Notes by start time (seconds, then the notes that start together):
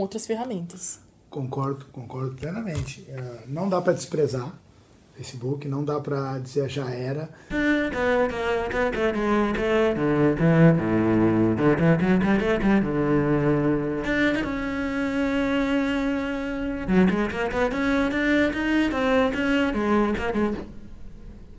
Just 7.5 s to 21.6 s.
7.50 D4
7.93 B3
8.30 A#3
8.72 B3
8.95 A3
9.13 G#3
9.56 A3
9.96 D3
10.39 E3
10.78 A2
11.57 D3
11.79 E3
12.00 F#3
12.23 G3
12.40 A3
12.62 G3
12.82 D3
14.04 D4
14.35 D#4
14.43 C#4
16.87 F#3
17.10 G#3
17.30 A#3
17.51 B3
17.71 C#4
18.11 D4
18.53 D#4
18.91 C4
19.34 C#4
19.73 G#3
20.18 A#3
20.33 G#3